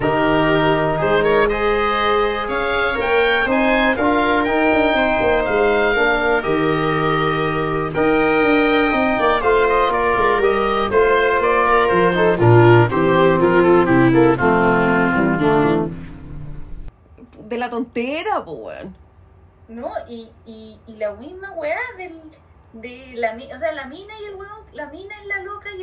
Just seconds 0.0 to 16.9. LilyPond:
<<
  \new Staff \with { instrumentName = "oboe" } { \time 4/4 \tempo 4 = 121 ais'2 c''8 cis''8 dis''4~ | dis''4 f''4 g''4 gis''4 | f''4 g''2 f''4~ | f''4 dis''2. |
g''2. f''8 dis''8 | d''4 dis''4 c''4 d''4 | c''4 ais'4 c''4 ais'8 a'8 | g'8 a'8 f'2. | }
  \new Staff \with { instrumentName = "viola" } { \time 4/4 g'2 gis'8 ais'8 c''4~ | c''4 cis''2 c''4 | ais'2 c''2 | ais'1 |
dis''2~ dis''8 d''8 c''4 | ais'2 c''4. ais'8~ | ais'8 a'8 f'4 g'4 f'4 | e'4 c'2 d'4 | }
  \new Staff \with { instrumentName = "trombone" } { \time 4/4 dis'2. gis'4~ | gis'2 ais'4 dis'4 | f'4 dis'2. | d'4 g'2. |
ais'2 dis'4 f'4~ | f'4 g'4 f'2~ | f'8 dis'8 d'4 c'2~ | c'8 ais8 a4. g8 a4 | }
  \new Staff \with { instrumentName = "tuba" } { \time 4/4 dis2 gis2~ | gis4 cis'4 ais4 c'4 | d'4 dis'8 d'8 c'8 ais8 gis4 | ais4 dis2. |
dis'4 d'4 c'8 ais8 a4 | ais8 gis8 g4 a4 ais4 | f4 ais,4 e4 f4 | c4 f4. e8 d8 e8 | }
>>